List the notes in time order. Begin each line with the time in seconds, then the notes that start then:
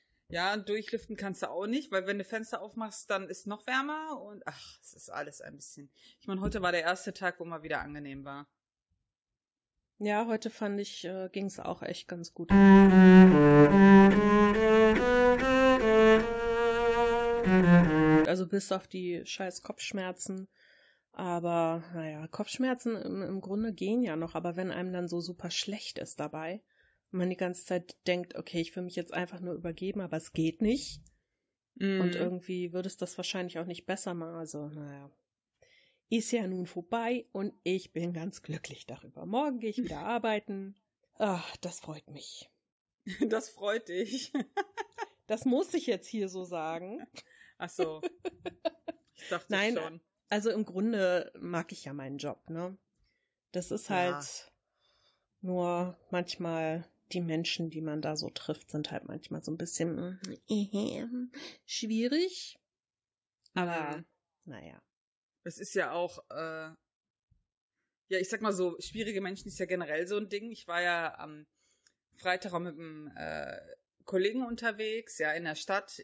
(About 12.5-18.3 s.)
12.50 G3
12.90 F#3
13.31 D3
13.69 G3
14.13 G#3
14.54 A3
14.98 B3
15.40 C4
15.80 A3
16.20 A#3
17.45 F#3
17.63 F3
17.85 D#3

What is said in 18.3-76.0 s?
Also bis auf die scheiß Kopfschmerzen. Aber, naja, Kopfschmerzen im, im Grunde gehen ja noch, aber wenn einem dann so super schlecht ist dabei, man die ganze Zeit denkt, okay, ich will mich jetzt einfach nur übergeben, aber es geht nicht. Und Mhm. irgendwie würde es das wahrscheinlich auch nicht besser machen. Also, naja. ist ja nun vorbei und ich bin ganz glücklich darüber. Morgen gehe ich wieder arbeiten. Ach, das freut mich. Das freut dich. Das muss ich jetzt hier so sagen. Ach so. Ich dachte Nein, schon. also im Grunde mag ich ja meinen Job, ne? Das ist halt Ja. nur manchmal die Menschen, die man da so trifft, sind halt manchmal so ein bisschen äh, schwierig. Aber Mhm. naja. Es ist ja auch, äh, ja, ich sag mal so, schwierige Menschen ist ja generell so ein Ding. Ich war ja am Freitag auch mit einem äh, Kollegen unterwegs, ja, in der Stadt.